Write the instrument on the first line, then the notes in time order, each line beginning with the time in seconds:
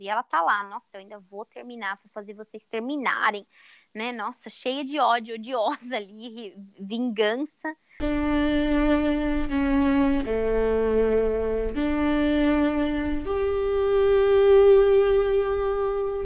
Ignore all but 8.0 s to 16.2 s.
viola
8.00 D4
9.49 C#4
10.25 A3
11.75 D4
13.25 G4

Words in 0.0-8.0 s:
E ela tá lá, nossa, eu ainda vou terminar, vou fazer vocês terminarem, né? Nossa, cheia de ódio, odiosa ali, vingança